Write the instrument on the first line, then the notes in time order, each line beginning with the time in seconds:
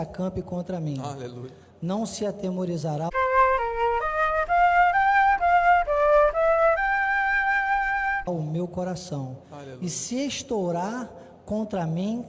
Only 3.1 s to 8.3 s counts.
flute
3.13 C5
3.58 A#4
4.00 D#5
4.47 F5
4.92 G5
5.39 F5
5.86 D5
6.33 E5
6.75 G5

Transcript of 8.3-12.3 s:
o meu coração. Aleluia. E se estourar contra mim